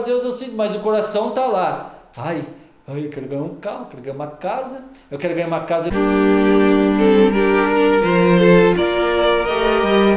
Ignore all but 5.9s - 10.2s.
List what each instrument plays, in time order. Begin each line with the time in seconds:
5.90 cello G3, viola A#3, violin D4 G4
6.98 viola C4, violin A4
7.31 viola D4, violin G4 A#4
7.70 violin A#4
8.01 cello F3, viola F4, violin C5
8.39 violin A4
8.76 cello A#3, violin A#4 D5
9.44 cello A3, viola G4, violin D#5
9.82 cello G3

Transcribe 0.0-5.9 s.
a Deus assim, mas o coração tá lá. Ai, ai, eu quero ganhar um carro, eu quero ganhar uma casa, eu quero ganhar uma casa